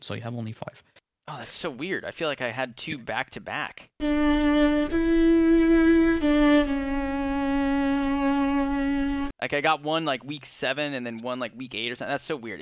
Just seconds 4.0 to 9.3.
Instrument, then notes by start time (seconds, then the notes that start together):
viola
4.00 D4
4.91 E4
6.21 D4
6.65 C#4